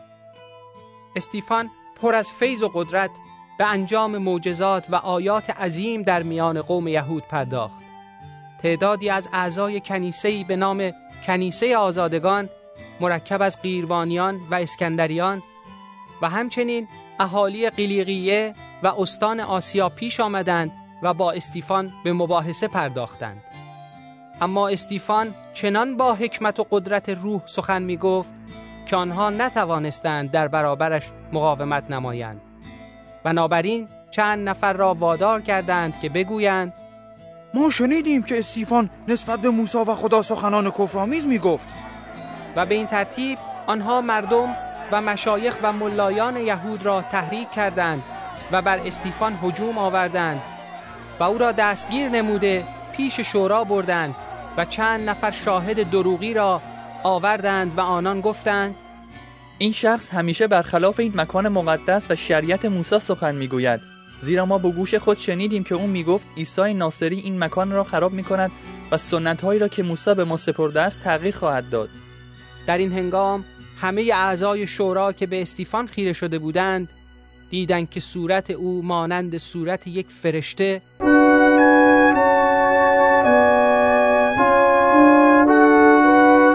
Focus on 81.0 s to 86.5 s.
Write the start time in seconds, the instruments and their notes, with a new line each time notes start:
81.00 tuba D4, trombone F#4, horn B4, trumpet F#5
81.57 trumpet G#5
82.13 tuba C#4, horn C#5, trumpet A5
83.23 tuba B3, horn D5, trumpet G#5
84.36 tuba C#4, trombone F4, horn C#5
84.91 tuba D4
85.45 trombone F#4, horn A4, trumpet F#5
86.03 horn B4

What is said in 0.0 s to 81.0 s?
استیفان پر از فیض و قدرت به انجام معجزات و آیات عظیم در میان قوم یهود پرداخت. تعدادی از اعضای کنیسه‌ای به نام کنیسه آزادگان مرکب از قیروانیان و اسکندریان و همچنین اهالی قلیقیه و استان آسیا پیش آمدند و با استیفان به مباحثه پرداختند. اما استیفان چنان با حکمت و قدرت روح سخن می گفت که آنها نتوانستند در برابرش مقاومت نمایند. بنابراین چند نفر را وادار کردند که بگویند ما شنیدیم که استیفان نسبت به موسی و خدا سخنان کفرآمیز می گفت و به این ترتیب آنها مردم و مشایخ و ملایان یهود را تحریک کردند و بر استیفان هجوم آوردند و او را دستگیر نموده پیش شورا بردند و چند نفر شاهد دروغی را آوردند و آنان گفتند این شخص همیشه برخلاف این مکان مقدس و شریعت موسی سخن می‌گوید. زیرا ما به گوش خود شنیدیم که او می‌گفت عیسی ناصری این مکان را خراب می‌کند و سنتهایی را که موسی به ما سپرده است تغییر خواهد داد. در این هنگام همه اعضای شورا که به استیفان خیره شده بودند دیدند که صورت او مانند صورت یک فرشته